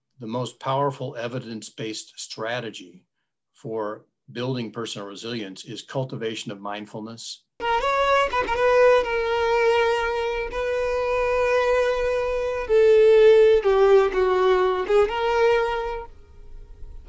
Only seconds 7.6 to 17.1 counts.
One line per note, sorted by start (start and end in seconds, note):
7.60 7.81 A#4
7.81 8.29 C#5
8.31 8.44 B4
8.46 8.55 A#4
8.55 9.03 B4
9.03 10.48 A#4
10.51 12.67 B4
12.67 13.63 A4
13.63 14.11 G4
14.13 14.85 F#4
14.87 15.08 G#4
15.08 16.05 A#4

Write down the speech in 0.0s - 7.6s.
The most powerful evidence based strategy for building personal resilience is cultivation of mindfulness